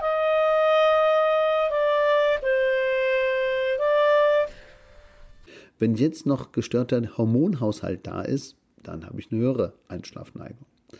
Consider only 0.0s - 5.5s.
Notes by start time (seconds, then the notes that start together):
0.00 D#5
1.70 D5
2.42 C5
3.78 D5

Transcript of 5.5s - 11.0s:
Wenn jetzt noch gestörter Hormonhaushalt da ist, dann habe ich eine höhere Einschlafneigung.